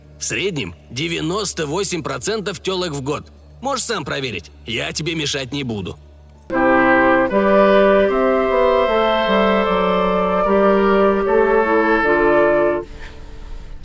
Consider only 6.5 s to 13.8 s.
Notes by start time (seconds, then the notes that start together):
6.50 C3 E4 G4 C5
7.29 G3 G4 B4 D5
8.08 C4 C5 E5
8.49 B3
8.87 A3 A4
9.26 G3
9.64 F#3 D5
10.44 G3 G4 A#4
11.24 A3 A4 C#5
11.64 E4
12.01 D3 F4 D5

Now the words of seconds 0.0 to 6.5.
В среднем 98% телок в год. Можешь сам проверить, я тебе мешать не буду».